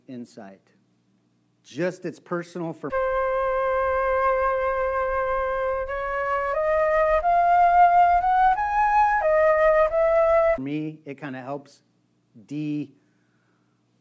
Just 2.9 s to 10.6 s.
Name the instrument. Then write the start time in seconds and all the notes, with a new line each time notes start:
flute
2.90 C5
5.87 C#5
6.54 D#5
7.22 F5
8.20 F#5
8.55 G#5
9.21 D#5
9.90 E5